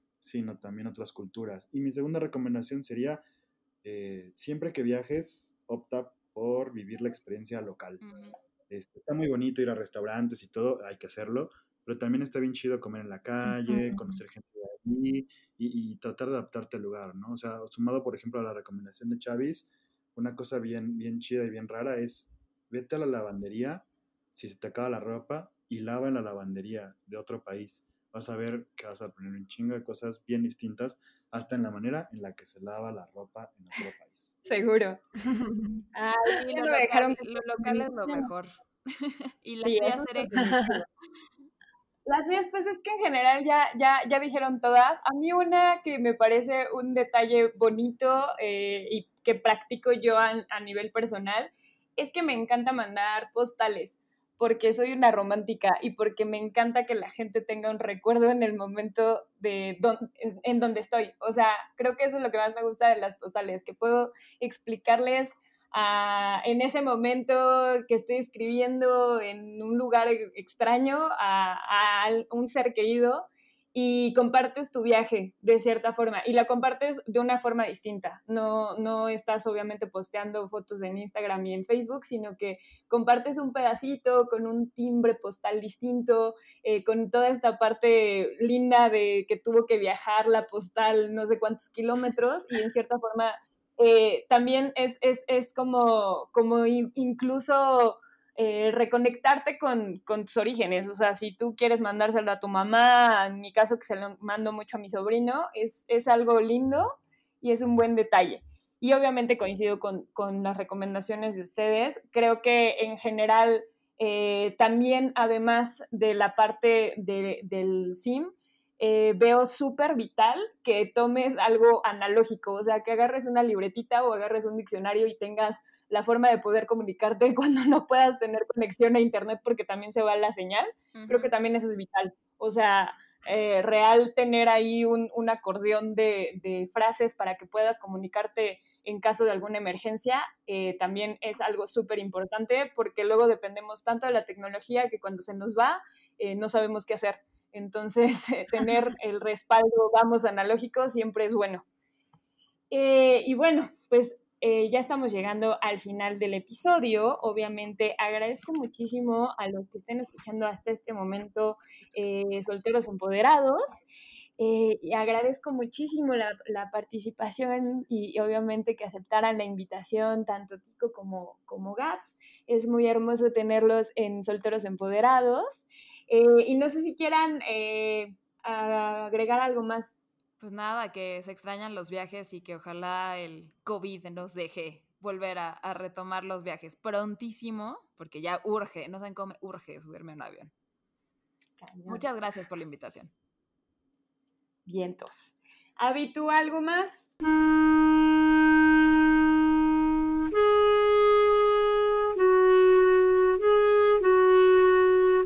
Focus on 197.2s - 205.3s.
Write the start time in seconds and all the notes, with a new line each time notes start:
197.20 D#4
200.31 G#4
202.15 F#4
203.38 G#4
204.00 F#4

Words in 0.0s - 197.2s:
sino también otras culturas. Y mi segunda recomendación sería, siempre que viajes, opta por vivir la experiencia local. Este, está muy bonito ir a restaurantes y todo, hay que hacerlo, pero también está bien chido comer en la calle, conocer gente de allí y, y, tratar de adaptarte al lugar, ¿no? O sea, sumado, por ejemplo, a la recomendación de Chavis, una cosa bien, bien chida y bien rara es vete a la lavandería si se te acaba la ropa y lava en la lavandería de otro país. Vas a ver que vas a aprender un chingo de cosas bien distintas, hasta en la manera en la que se lava la ropa en otro país. Seguro. Ay, lo, local, lo local es lo mejor. y la sí, Las mías, pues es que en general ya, ya, ya dijeron todas. A mí una que me parece un detalle bonito eh, y que practico yo a, nivel personal es que me encanta mandar postales porque soy una romántica y porque me encanta que la gente tenga un recuerdo en el momento de en, donde estoy. O sea, creo que eso es lo que más me gusta de las postales, que puedo explicarles en ese momento que estoy escribiendo en un lugar extraño a, un ser querido y compartes tu viaje de cierta forma y la compartes de una forma distinta. No, no estás obviamente posteando fotos en Instagram y en Facebook, sino que compartes un pedacito con un timbre postal distinto, eh, con toda esta parte linda de que tuvo que viajar la postal no sé cuántos kilómetros y en cierta forma eh, también es, es, es, como, como incluso eh, reconectarte con, con, tus orígenes. O sea, si tú quieres mandárselo a tu mamá, en mi caso que se lo mando mucho a mi sobrino, es, es algo lindo y es un buen detalle. Y obviamente coincido con, con las recomendaciones de ustedes. Creo que en general, eh, también además de la parte de, del SIM, eh, veo súper vital que tomes algo analógico, o sea, que agarres una libretita o agarres un diccionario y tengas la forma de poder comunicarte cuando no puedas tener conexión a internet porque también se va la señal. Creo que también eso es vital. O sea, eh, real tener ahí un, acordeón de, frases para que puedas comunicarte en caso de alguna emergencia, eh, también es algo súper importante porque luego dependemos tanto de la tecnología que cuando se nos va, no sabemos qué hacer. Entonces, tener el respaldo, vamos, analógico siempre es bueno. Eh, y bueno, pues eh, ya estamos llegando al final del episodio. Obviamente agradezco muchísimo a los que estén escuchando hasta este momento, eh, solteros empoderados. y agradezco muchísimo la, participación y, obviamente que aceptaran la invitación, tanto Tico como, como Gaps. Es muy hermoso tenerlos en Solteros Empoderados. Eh, y no sé si quieran eh, agregar algo más. Pues nada, que se extrañan los viajes y que ojalá el COVID nos deje volver a, a retomar los viajes prontísimo, porque ya urge, no saben cómo me urge subirme a un avión. Cañón. Muchas gracias por la invitación. Vientos. Avi, ¿tú algo más?